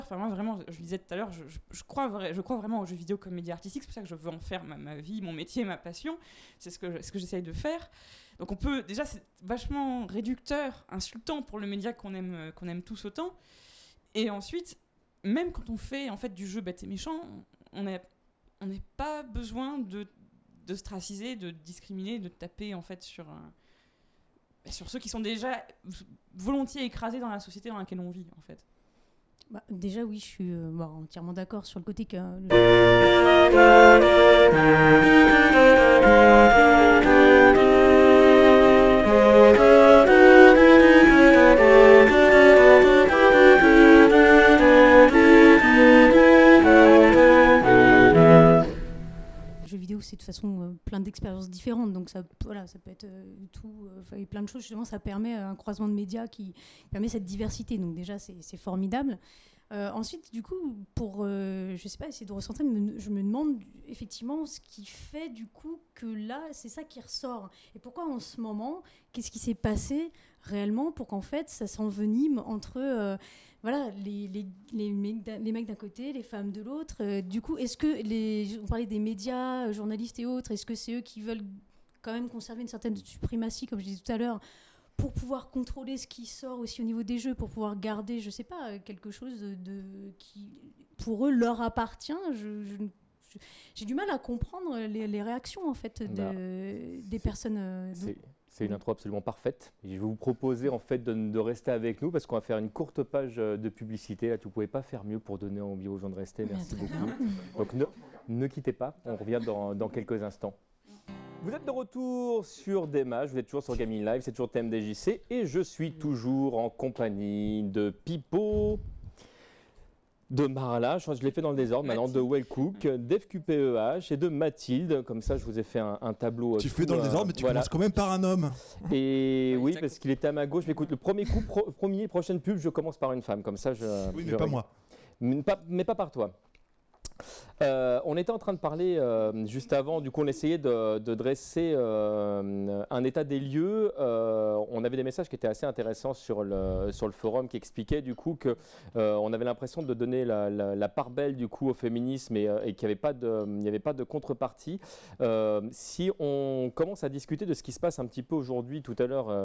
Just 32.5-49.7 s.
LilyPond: <<
  \new Staff \with { instrumentName = "clarinet" } { \time 4/4 \tempo 4 = 119 d''4. dis''8 f''4 d''4 | g''2. f''4~ | f''4 g''4 dis''2~ | dis''2 e''4 fis''4 |
gis''2 a''2~ | a''4 g''2 fis''4 | gis''4 a''2 gis''4 | fis''8 gis''16 a''16 gis''4 fis''4 e''4 | }
  \new Staff \with { instrumentName = "horn" } { \time 4/4 ais'2 c''4 ais'4~ | ais'2 c''2 | ais'8 gis'8 g'2.~ | g'4 c''4 cis''4 b'4~ |
b'4 cis''2 d''4~ | d''8 cis''8 b'4 a'2 | b'4 a'4 b'2 | cis''4 b'4 a'8 gis'4. | }
  \new Staff \with { instrumentName = "viola" } { \time 4/4 f'1 | dis'1 | d'2 dis'2~ | dis'4 gis'2 fis'4 |
e'2 g'4 fis'4~ | fis'4 g'8 fis'8 e'4 d'4~ | d'4 e'4 b4 e'4~ | e'2 dis'4 b4 | }
  \new Staff \with { instrumentName = "cello" } { \time 4/4 ais,4 ais4 a4 ais4 | dis4 dis'8 d'8 c'8 ais8 gis4 | ais4 b4 c'2~ | c'4 gis4 cis'4 dis'4 |
e'8 dis'8 cis'8 b8 a4 d'8 cis'8 | b8 d'8 e'8 d'8 cis'4 d'4 | b4 cis'4 dis'4 e'4 | a4 b4 b,4 e4 | }
>>